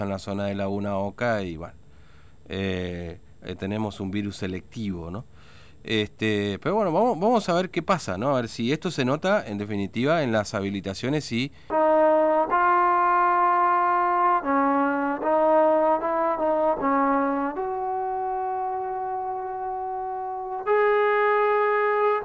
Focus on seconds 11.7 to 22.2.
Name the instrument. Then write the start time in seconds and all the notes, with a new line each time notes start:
trombone
11.70 D#4
12.50 F4
14.43 C#4
15.22 D#4
16.00 E4
16.38 D#4
16.80 C#4
17.55 F#4
20.66 G#4